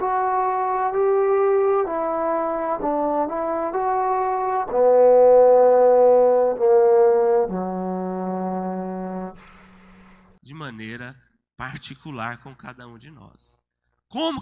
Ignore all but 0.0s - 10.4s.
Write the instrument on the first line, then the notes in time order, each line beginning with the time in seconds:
trombone
0.00 F#4
0.92 G4
1.86 E4
2.81 D4
3.28 E4
3.72 F#4
4.71 B3
6.56 A#3
7.48 F#3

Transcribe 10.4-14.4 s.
de maneira particular com cada um de nós. Como